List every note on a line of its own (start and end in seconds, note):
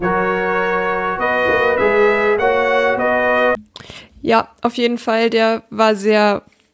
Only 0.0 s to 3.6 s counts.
0.00 1.17 F#3
0.00 1.79 F#4
0.00 1.19 A#4
0.00 1.19 C#5
1.17 1.47 B3
1.17 2.38 B4
1.17 1.77 D#5
1.48 1.78 A#3
1.77 2.38 G#3
1.77 2.38 G#4
1.77 2.36 E5
2.38 2.95 A#3
2.38 3.55 F#4
2.38 2.97 C#5
2.38 2.98 F#5
2.95 3.55 B3
2.95 3.55 B4
2.95 3.55 D#5